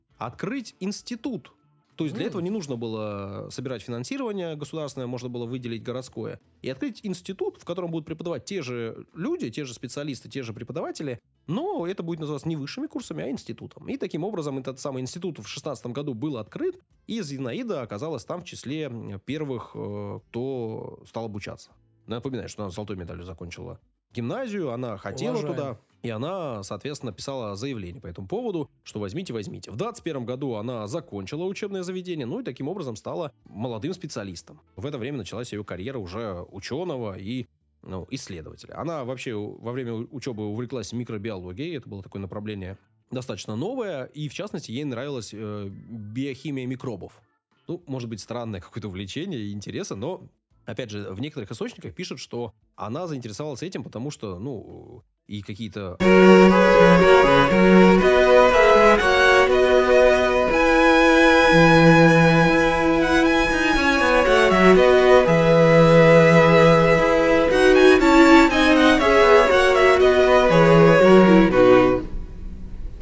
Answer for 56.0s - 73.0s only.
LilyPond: <<
  \new Staff \with { instrumentName = "violin" } { \time 4/4 \tempo 4 = 120 cis''1 | dis''4 e''4 fis''4 dis''4~ | dis''4 gis''2.~ | gis''2 fis''8 gis''4.~ |
gis''8 fis''8 e''8 dis''4 e''4.~ | e''2. fis''8 gis''8 | a''4 gis''8 fis''8 e''4 fis''8 e''8 | dis''4 cis''2 b'4 | }
  \new Staff \with { instrumentName = "violin" } { \time 4/4 ais'4 b'4 ais'8 b'8 ais'4 | b'2 cis''4 b'4~ | b'1~ | b'2.~ b'8 cis''8~ |
cis''4. b'2~ b'8~ | b'1 | cis''4 dis''4 cis''2 | b'2 ais'4 fis'4 | }
  \new Staff \with { instrumentName = "viola" } { \time 4/4 fis'4 gis'4 fis'8 gis'8 fis'4~ | fis'4 gis'4 fis'2~ | fis'4 e'2.~ | e'1~ |
e'8 fis'2 gis'4.~ | gis'2. fis'4 | e'4 dis'4 gis'4 fis'4~ | fis'4 gis'4 fis'8 e'8 dis'4 | }
  \new Staff \with { instrumentName = "cello" } { \time 4/4 fis4. f8 ais8 cis8 fis4 | b4 ais8 gis8 ais4 b4~ | b4 e'2 e4~ | e4 e'2 dis'8 cis'8 |
b8 a8 fis8 b4 e4.~ | e2 e'4 dis'4 | cis'4 c'4 cis'8 b8 ais4 | b4 e4 fis4 b,4 | }
>>